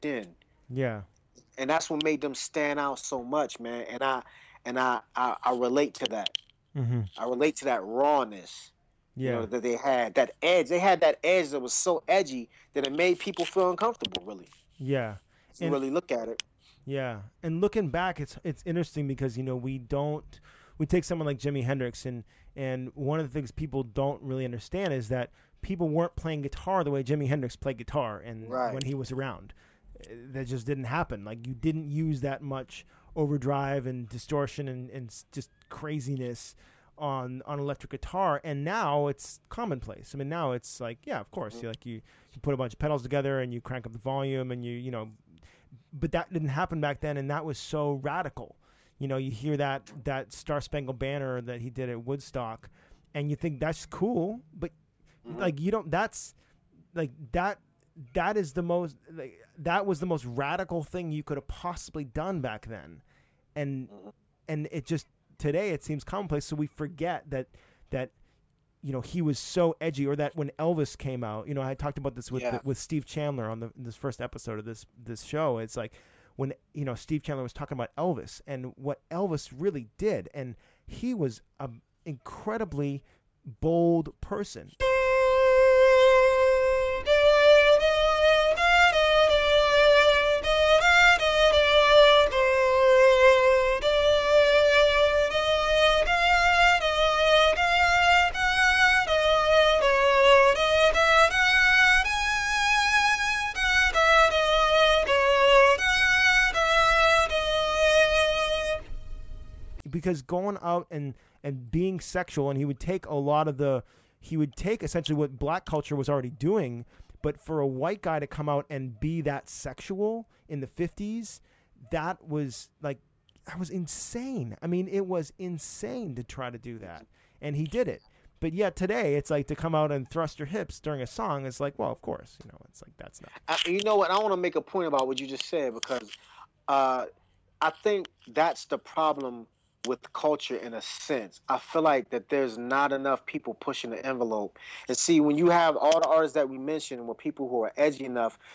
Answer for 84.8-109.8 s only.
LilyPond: \new Staff \with { instrumentName = "violin" } { \time 4/4 \tempo 4 = 80 c''2. d''4 | dis''4 f''8 dis''8 d''4. dis''8 | f''8 dis''8 d''4 c''2 | d''2 dis''4 f''4 |
dis''4 f''4 fis''4 dis''4 | cis''4 dis''8 e''8 fis''4 gis''4~ | gis''4 fis''8 e''8 dis''4 cis''4 | fis''4 e''4 dis''2 | }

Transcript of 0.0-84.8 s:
in, yeah. and that's what made them stand out so much, man. And I and I I, I relate to that. hmm I relate to that rawness. you know, that they had that edge. They had that edge that was so edgy that it made people feel uncomfortable. Really, yeah. And- really look at it. Yeah, and looking back, it's it's interesting because you know we don't we take someone like Jimi Hendrix and and one of the things people don't really understand is that people weren't playing guitar the way Jimi Hendrix played guitar and Right. when he was around. That just didn't happen. Like you didn't use that much overdrive and distortion and, and just craziness on on electric guitar. And now it's commonplace. I mean now it's like yeah, of course, you mm. like you, you put a bunch of pedals together and you crank up the volume and you you know but that didn't happen back then and that was so radical. You know you hear that that star spangled banner that he did at woodstock and you think that's cool but mm-hmm. like you don't that's like that that is the most like, that was the most radical thing you could have possibly done back then and and it just today it seems commonplace so we forget that that you know he was so edgy or that when Elvis came out you know I talked about this with Yeah. with Steve Chandler on the this first episode of this this show it's like when you know Steve Chandler was talking about Elvis and what Elvis really did and he was a incredibly bold person.